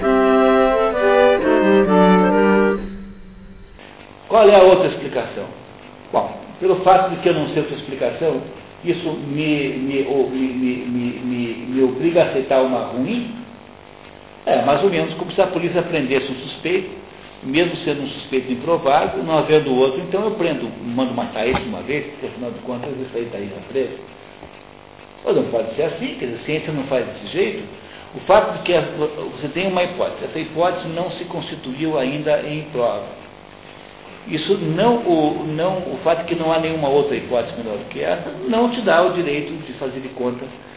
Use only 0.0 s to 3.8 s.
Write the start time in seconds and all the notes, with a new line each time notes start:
0.00 C4 G4 E5
0.71 A4
0.91 B3 B4 D5
0.98 G4
1.40 A3 D#4 F#4 C5
1.61 G3 G4
1.84 F#3 D4 A4 D5
2.22 C5
2.30 G3 G4 A#4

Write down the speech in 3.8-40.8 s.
Qual é a outra explicação? Bom, pelo fato de que eu não sei outra explicação, isso me, me, me, me, obriga a aceitar uma ruim? É, mais ou menos como se a polícia prendesse um suspeito mesmo sendo um suspeito improvável, não havendo outro, então eu prendo, mando matar esse uma vez, porque afinal de contas isso aí está aí na preso. Ou não pode ser assim, quer dizer, a ciência não faz desse jeito. O fato de que você tem uma hipótese, essa hipótese não se constituiu ainda em prova. Isso não, o, não, o fato de que não há nenhuma outra hipótese melhor do que essa, não te dá o direito de fazer de conta